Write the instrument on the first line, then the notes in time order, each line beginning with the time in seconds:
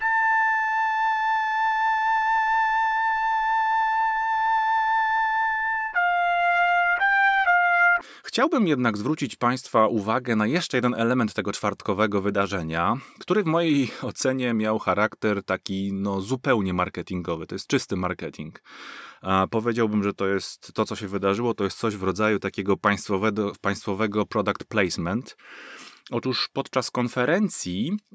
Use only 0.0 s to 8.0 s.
trumpet
0.00 A5
5.94 F5
6.99 G5
7.46 F5